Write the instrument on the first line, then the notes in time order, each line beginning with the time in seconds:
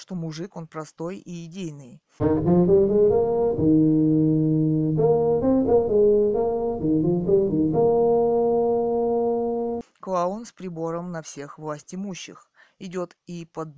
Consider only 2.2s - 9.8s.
tuba
2.20 D#3
2.45 F3
2.67 G3
2.88 G#3
3.10 A#3
3.57 D#3
4.97 A#3
5.41 C4
5.67 A#3
5.88 G#3
6.33 A#3
6.79 D#3
7.02 F3
7.26 G3
7.49 D#3
7.73 A#3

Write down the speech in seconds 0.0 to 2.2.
что мужик он простой и идейный.